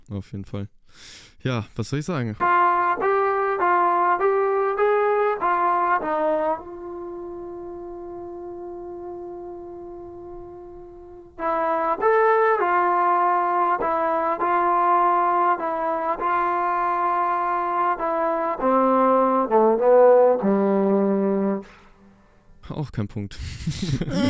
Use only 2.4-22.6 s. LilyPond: \new Staff \with { instrumentName = "trombone" } { \time 4/4 \tempo 4 = 100 f'4 g'4 f'4 g'4 | gis'4 f'4 dis'4 f'4~ | f'1~ | f'2. e'4 |
a'4 f'2 e'4 | f'2 e'4 f'4~ | f'2 e'4 c'4~ | c'8 a8 b4 g2 | }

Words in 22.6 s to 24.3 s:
Auch kein Punkt.